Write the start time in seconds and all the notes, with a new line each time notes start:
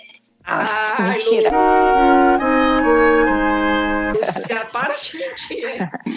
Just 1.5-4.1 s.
1.50 D#4 F#4 A#4 F#5
1.93 C#4 F4
2.37 C4 D#4 D#5 G#5
2.82 A#3 C#5
3.25 G#3 C5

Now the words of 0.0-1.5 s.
Ai, mentira.